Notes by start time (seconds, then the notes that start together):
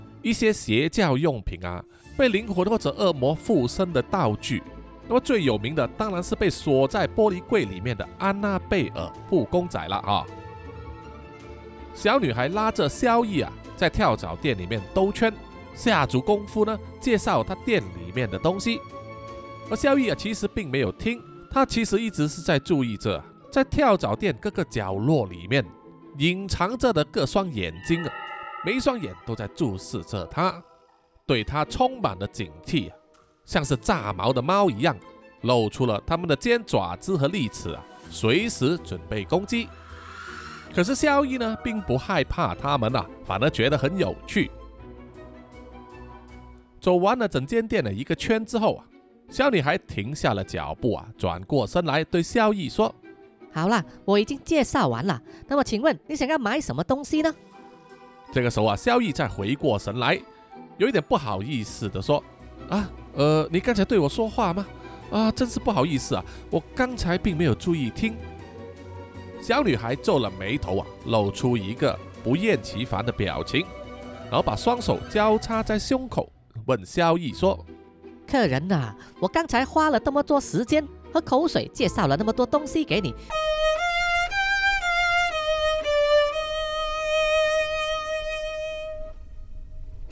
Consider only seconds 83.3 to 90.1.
83.30 D#5
83.78 F5
84.30 G5
84.80 F5
85.30 D#5
85.84 D5
86.32 D#5